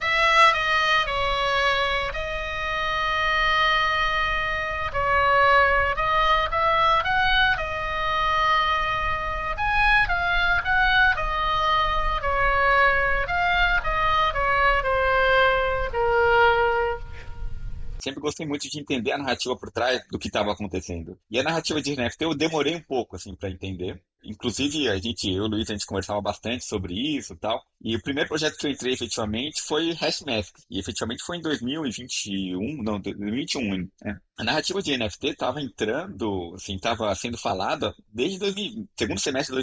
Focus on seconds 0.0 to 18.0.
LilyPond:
\new Staff \with { instrumentName = "oboe" } { \time 4/4 \tempo 4 = 113 e''4 dis''4 cis''2 | dis''1~ | dis''4~ dis''16 cis''2 dis''8.~ | dis''16 e''4 fis''4 dis''4.~ dis''16~ |
dis''2 gis''4 f''4 | fis''4 dis''2 cis''4~ | cis''4 f''4 dis''4 cis''4 | c''2 ais'2 | }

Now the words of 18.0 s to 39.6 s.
Sempre gostei muito de entender a narrativa por trás do que estava acontecendo. E a narrativa de NFT eu demorei um pouco, assim, para entender. Inclusive, a gente, eu e o Luiz, a gente conversava bastante sobre isso e tal. E o primeiro projeto que eu entrei efetivamente foi Hashmask. E efetivamente foi em 2021, não, 2021, né? A narrativa de NFT estava entrando, assim, estava sendo falada desde 2000, segundo semestre de